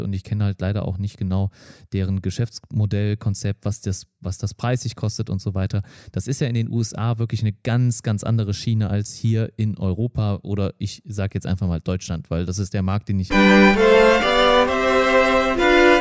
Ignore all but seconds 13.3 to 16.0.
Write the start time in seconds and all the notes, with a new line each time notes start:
13.30 G3 D4 B4 G5
13.74 A3 A4 C5 F5
14.21 B3 G4 D5
14.66 C4 C5 E5
15.54 D4 F4 B4 F5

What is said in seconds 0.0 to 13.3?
und ich kenne halt leider auch nicht genau deren Geschäftsmodell, Konzept, was das was das preisig kostet und so weiter. Das ist ja in den USA wirklich eine ganz, ganz andere Schiene als hier in Europa oder ich sage jetzt einfach mal Deutschland, weil das ist der Markt, den ich